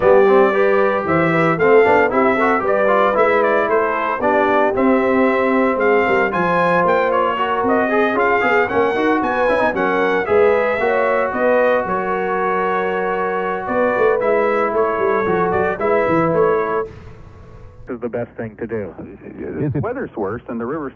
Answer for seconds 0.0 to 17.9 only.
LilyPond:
<<
  \new Staff \with { instrumentName = "trumpet" } { \time 4/4 \tempo 4 = 114 d''2 e''4 f''4 | e''4 d''4 e''8 d''8 c''4 | d''4 e''2 f''4 | gis''4 g''8 cis''4 dis''4 f''8~ |
f''8 fis''4 gis''4 fis''4 e''8~ | e''4. dis''4 cis''4.~ | cis''2 d''4 e''4 | cis''4. d''8 e''4 cis''4 | }
  \new Staff \with { instrumentName = "horn" } { \time 4/4 g'4 b'4 c''8 b'8 a'4 | g'8 a'8 b'2 a'4 | g'2. gis'8 ais'8 | c''2 ais'4 gis'4~ |
gis'8 ais'4 b'4 ais'4 b'8~ | b'8 cis''4 b'4 ais'4.~ | ais'2 b'2 | a'2 b'4. a'8 | }
  \new Staff \with { instrumentName = "trombone" } { \time 4/4 b8 c'8 g'2 c'8 d'8 | e'8 fis'8 g'8 f'8 e'2 | d'4 c'2. | f'2 fis'4 gis'8 f'8 |
gis'8 cis'8 fis'4 e'16 dis'16 cis'4 gis'8~ | gis'8 fis'2.~ fis'8~ | fis'2. e'4~ | e'4 fis'4 e'2 | }
  \new Staff \with { instrumentName = "tuba" } { \time 4/4 g2 e4 a8 b8 | c'4 g4 gis4 a4 | b4 c'2 gis8 g8 | f4 ais4. c'4 cis'8 |
b8 ais8 dis'8 b8 cis'16 b16 fis4 gis8~ | gis8 ais4 b4 fis4.~ | fis2 b8 a8 gis4 | a8 g8 f8 fis8 gis8 e8 a4 | }
>>